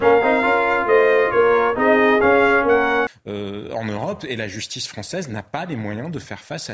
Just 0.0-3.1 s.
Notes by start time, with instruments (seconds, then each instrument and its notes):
0.00 tuba A#3, trombone C#4, horn A#4, trumpet F5
0.22 tuba C4, trombone D#4
0.42 tuba C#4, trombone F4
0.85 tuba A3, horn C5, trumpet D#5
1.31 tuba A#3, horn A#4, trumpet C#5
1.75 tuba C4, trombone D#4, horn G#4, trumpet D#5
2.20 trombone C#4, tuba C#4, trumpet F5
2.62 tuba A#3, horn A#4, trumpet F#5